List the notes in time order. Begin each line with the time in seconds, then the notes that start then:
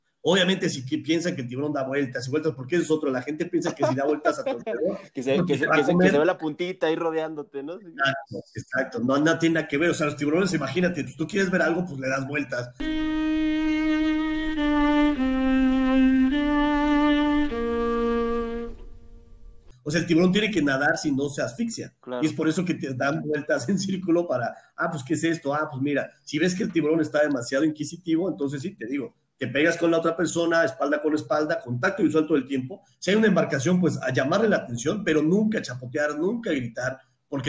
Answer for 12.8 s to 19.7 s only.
12.80 D#4
14.56 D4
15.16 C4
16.31 D4
17.51 A#3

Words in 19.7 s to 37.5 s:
O sea, el tiburón tiene que nadar si no se asfixia. Y es por eso que te dan vueltas en círculo para, ah, pues, ¿qué es esto? Ah, pues mira, si ves que el tiburón está demasiado inquisitivo, entonces sí, te digo, te pegas con la otra persona, espalda con espalda, contacto visual todo el tiempo. Si hay una embarcación, pues a llamarle la atención, pero nunca chapotear, nunca gritar, porque